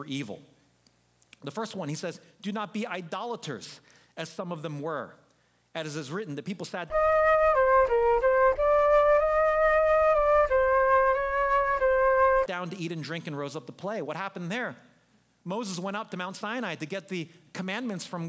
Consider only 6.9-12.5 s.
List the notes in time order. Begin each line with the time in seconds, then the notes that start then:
6.90 D#5
7.54 C5
7.88 A#4
8.21 C5
8.57 D5
9.19 D#5
10.14 D5
10.49 C5
11.14 C#5
11.79 C5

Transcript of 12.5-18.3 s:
down to eat and drink and rose up to play. What happened there? Moses went up to Mount Sinai to get the commandments from